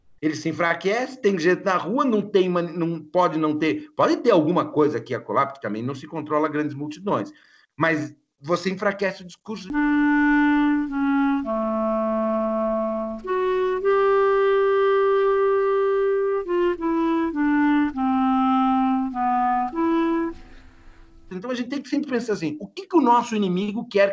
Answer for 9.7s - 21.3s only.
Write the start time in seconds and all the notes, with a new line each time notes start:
9.70 D4
10.88 C#4
11.43 A3
13.23 F#4
13.81 G4
16.45 F4
16.78 E4
17.31 D4
17.94 C4
19.11 B3
19.72 E4